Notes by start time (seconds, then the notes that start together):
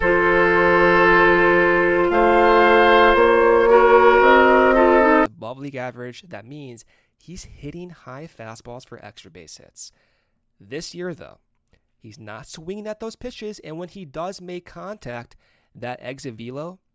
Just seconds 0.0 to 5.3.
0.00 F3 F4 A4 C5
2.09 A3 C5 F5
3.14 A#3 C#5
3.69 F#4 A#4
4.20 C4 D#5
4.75 F4 A4
5.00 D#4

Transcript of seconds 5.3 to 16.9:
above league average. That means he's hitting high fastballs for extra base hits. This year, though, he's not swinging at those pitches, and when he does make contact, that exit velo